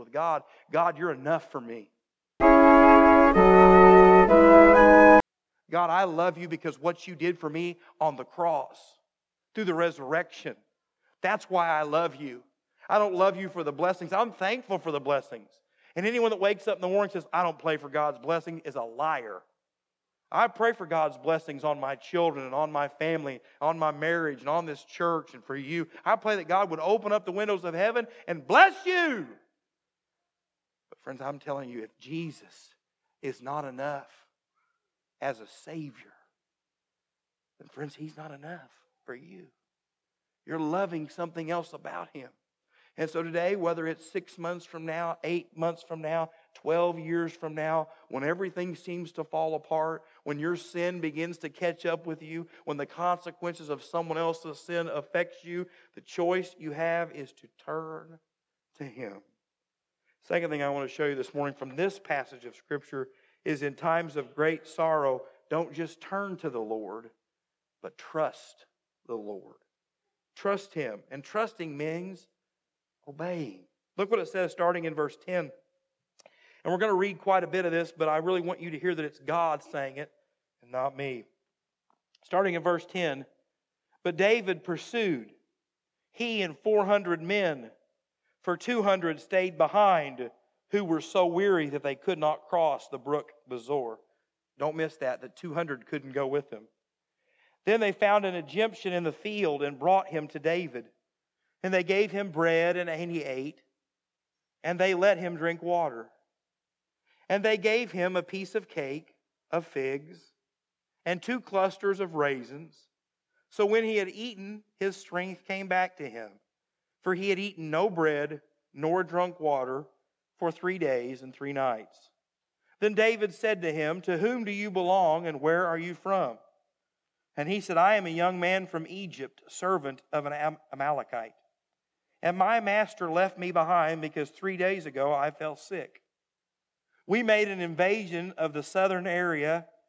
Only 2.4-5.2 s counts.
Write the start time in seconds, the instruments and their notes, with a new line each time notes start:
2.40 bassoon C#4, horn E4, flute G#4 C#5
3.33 bassoon F#3, horn F#4, flute A4 D#5
4.27 bassoon G#3, horn E4, flute B4 E5
4.74 horn D#4, flute G#5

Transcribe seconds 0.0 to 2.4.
with God God, you're enough for me.